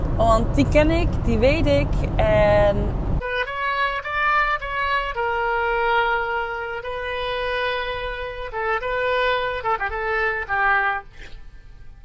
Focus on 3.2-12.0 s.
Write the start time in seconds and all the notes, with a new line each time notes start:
3.20 B4
3.46 C#5
4.03 D5
4.60 C#5
5.15 A#4
6.83 B4
8.52 A4
8.81 B4
9.63 A4
9.79 G4
9.89 A4
10.47 G4